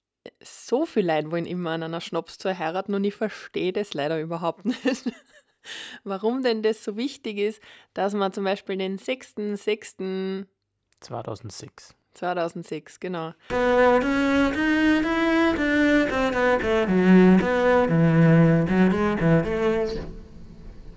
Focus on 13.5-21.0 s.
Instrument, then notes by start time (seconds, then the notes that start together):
cello
13.50 B3
14.01 C#4
14.54 D#4
15.03 E4
15.56 D4
16.09 C4
16.32 B3
16.62 A3
16.87 F#3
17.41 B3
17.88 E3
18.68 F#3
18.91 G#3
19.20 E3
19.43 A3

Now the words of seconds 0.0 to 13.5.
so viele Leute wollen immer an einer Schnapszahl heiraten und ich verstehe das leider überhaupt nicht. Warum denn das so wichtig ist, dass man zum Beispiel den 6.6. 2006. 2006, genau.